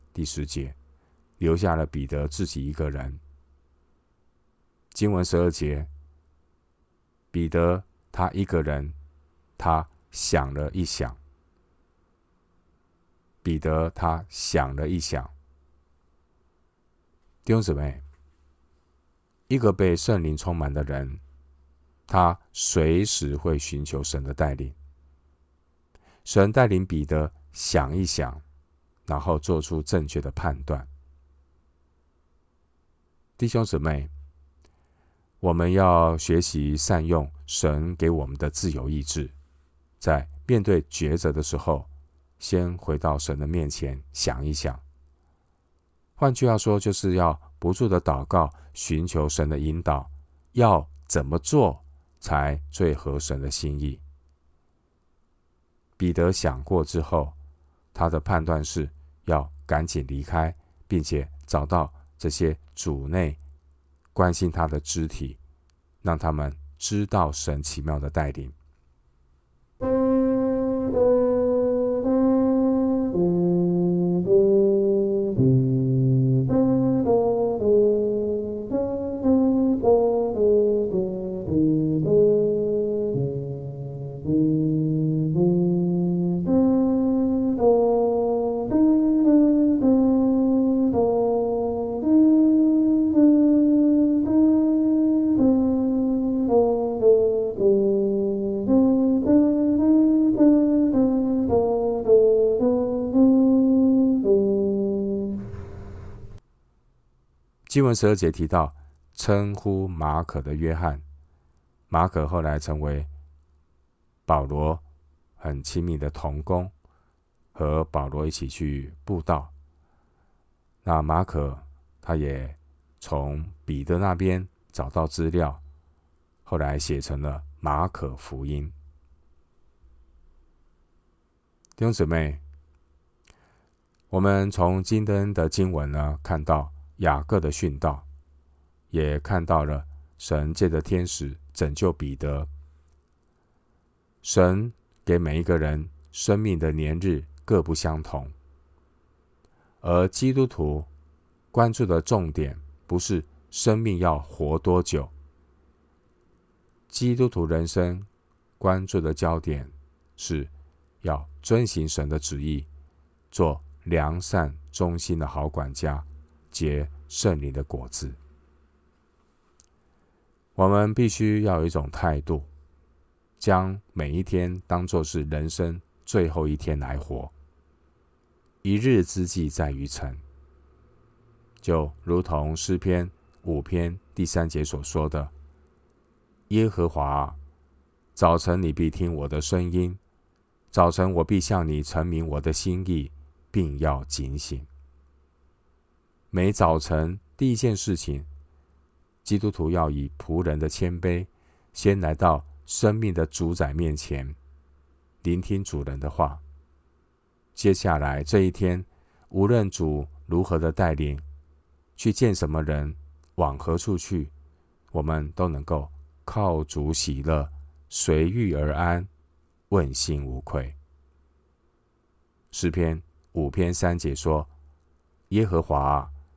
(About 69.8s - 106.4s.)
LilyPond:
\new Staff \with { instrumentName = "tuba" } { \time 4/4 \tempo 4 = 54 c'4 b4 c'4 f4 | g4 c4 c'8 ais8 gis4 | cis'8 c'8 ais8 gis8 fis8 dis8 gis4 | cis4 dis4 f4 c'4 |
ais4 dis'8 d'8 c'4 ais4 | dis'4 d'4 dis'4 c'4 | ais8 a8 g4 c'8 d'8 dis'8 d'8 | c'8 ais8 a8 b8 c'4 g4 | }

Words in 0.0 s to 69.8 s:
第十节。留下了彼得自己一个人。经文十二节，彼得他一个人，他想了一想。彼得他想了一想。弟兄姊妹，一个被圣灵充满的人，他随时会寻求神的带领。神带领彼得想一想，然后做出正确的判断。弟兄姊妹，我们要学习善用神给我们的自由意志，在面对抉择的时候，先回到神的面前想一想。换句话说，就是要不住的祷告，寻求神的引导，要怎么做才最合神的心意？彼得想过之后，他的判断是要赶紧离开，并且找到。这些主内关心他的肢体，让他们知道神奇妙的带领。